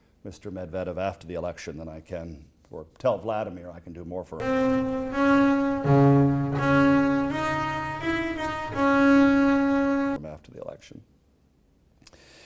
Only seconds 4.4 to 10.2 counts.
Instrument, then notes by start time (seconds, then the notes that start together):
double bass
4.40 C4
5.12 C#4
5.85 C#3
6.58 C#4
7.30 D#4
8.01 E4
8.36 D#4
8.73 C#4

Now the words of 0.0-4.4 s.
Mr. Medvedev, after the election than I can, or tell Vladimir I can do more for